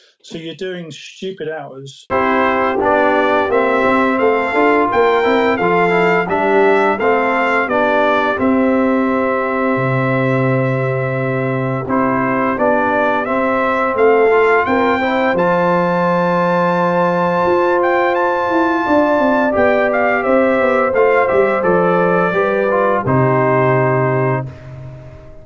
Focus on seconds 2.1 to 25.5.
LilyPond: <<
  \new Staff \with { instrumentName = "trumpet" } { \time 4/4 \tempo 4 = 86 c''4 d''4 e''4 f''4 | g''4 f''4 e''4 f''4 | d''4 e''2.~ | e''2 c''4 d''4 |
e''4 f''4 g''4 a''4~ | a''2~ a''8 g''8 a''4~ | a''4 g''8 f''8 e''4 f''8 e''8 | d''2 c''2 | }
  \new Staff \with { instrumentName = "horn" } { \time 4/4 g'2. a'4 | ais'4 a'4 g'4 a'4 | g'1~ | g'1~ |
g'4 a'4 ais'8 c''4.~ | c''1 | d''2 c''2~ | c''4 b'4 g'2 | }
  \new Staff \with { instrumentName = "trombone" } { \time 4/4 e'4 d'4 c'4. f'8~ | f'8 e'8 f'8 e'8 d'4 c'4 | d'4 c'2.~ | c'2 e'4 d'4 |
c'4. f'4 e'8 f'4~ | f'1~ | f'4 g'2 f'8 g'8 | a'4 g'8 f'8 dis'2 | }
  \new Staff \with { instrumentName = "tuba" } { \time 4/4 c'4 b4 ais8 c'8 a8 d'8 | ais8 c'8 f4 g4 a4 | b4 c'2 c4~ | c2 c'4 b4 |
c'4 a4 c'4 f4~ | f2 f'4. e'8 | d'8 c'8 b4 c'8 b8 a8 g8 | f4 g4 c2 | }
>>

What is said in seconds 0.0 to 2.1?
So you're doing stupid hours.